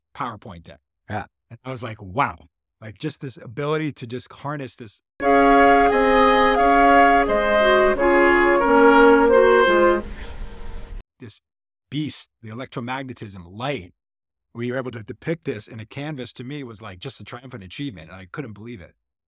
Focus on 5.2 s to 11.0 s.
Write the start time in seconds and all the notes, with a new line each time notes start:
5.20 C#4 G#4 C#5 F5
5.89 C4 D#5 G#5
6.55 C#4 C#5 F5
7.27 G#3 C5 D#5
7.60 F#4
7.94 C#3 F4 G#4 C#5
8.59 C#4 A#4
8.65 A#3
9.28 F#4 C5
9.64 G#3 F4